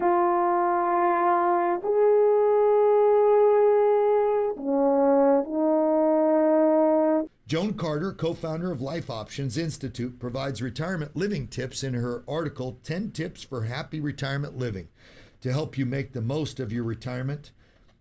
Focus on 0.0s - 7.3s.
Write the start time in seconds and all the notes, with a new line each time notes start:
0.00 F4
1.83 G#4
4.56 C#4
5.43 D#4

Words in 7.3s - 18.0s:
Joan Carter, co founder of Life Options Institute, provides retirement living tips in her article 10 Tips for Happy Retirement Living to help you make the most of your retirement